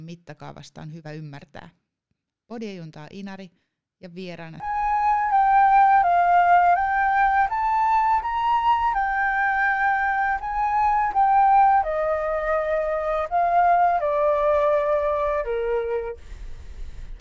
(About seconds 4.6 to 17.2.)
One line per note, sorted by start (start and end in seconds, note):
4.60 5.31 G#5
5.31 6.03 G5
6.03 6.75 F5
6.75 7.47 G5
7.49 8.21 A5
8.22 8.94 A#5
8.94 10.38 G5
10.40 11.13 G#5
11.13 11.83 G5
11.83 13.28 D#5
13.29 14.00 F5
14.00 15.44 D5
15.44 16.16 A#4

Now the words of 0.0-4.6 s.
mittakaavasta on hyvä ymmärtää. Podiajuntaa Inari ja vieraana